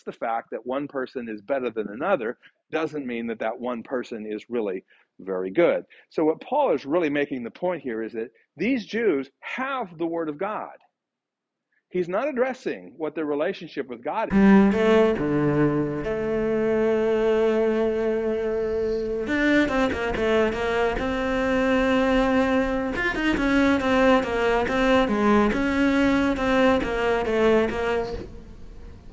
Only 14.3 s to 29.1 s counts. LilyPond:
\new Staff \with { instrumentName = "cello" } { \time 4/4 \tempo 4 = 139 g4 a4 d2 | a1~ | a2.~ a8 d'8~ | d'8 c'8 ais8 a4 ais4 c'8~ |
c'1 | f'8 dis'8 cis'4 c'4 ais4 | c'4 gis4 cis'2 | c'4 ais4 a4 ais4 | }